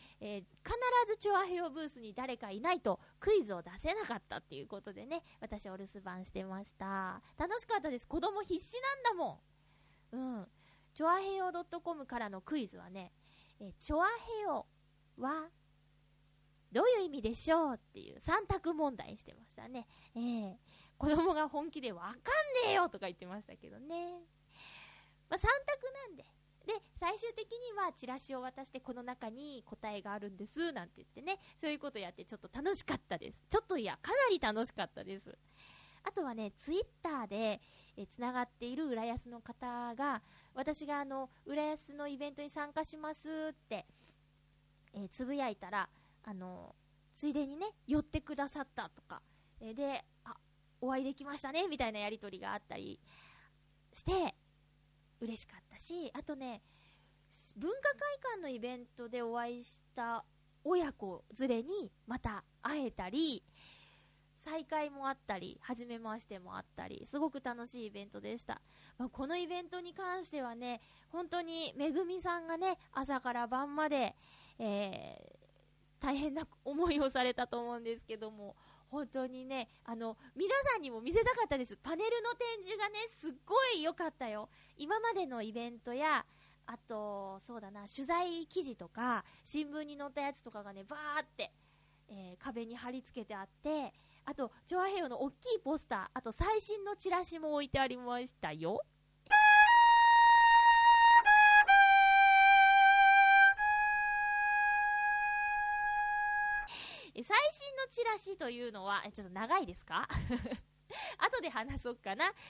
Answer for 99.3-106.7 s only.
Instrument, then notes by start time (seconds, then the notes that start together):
trumpet
99.30 G#5
99.66 A#5
101.24 G#5
101.67 G5
103.55 G#5